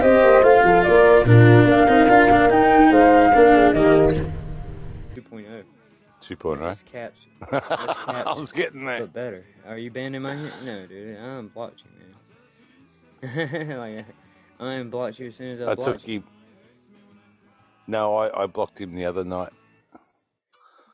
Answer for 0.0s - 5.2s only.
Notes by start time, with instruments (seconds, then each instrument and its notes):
0.00 tuba C4, cello G4, horn C5, flute D#5
0.23 tuba A#3
0.42 tuba A3, cello F4, flute F5
0.64 tuba F3, horn A4
0.83 tuba A#3, horn A#4, flute D5
1.24 tuba A#2, cello D4, horn F4, flute A#4
1.64 tuba A#3, horn A#4, flute F5
1.87 tuba C4, cello D#4
2.09 tuba D4, cello F4
2.30 tuba A#3, cello D4
2.49 tuba D#4, cello D#4, flute G5
2.90 tuba G#3, horn C5, flute F5
3.34 tuba A#3, cello D4, horn A#4
3.54 horn G#4
3.71 tuba D#3, cello A#3, horn G4, flute D#5